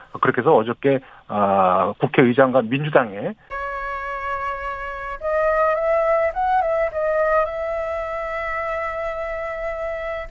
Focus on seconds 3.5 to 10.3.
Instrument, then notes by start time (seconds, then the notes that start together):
flute
3.50 C#5
5.20 D#5
5.75 E5
6.33 F#5
6.61 E5
6.92 D#5
7.45 E5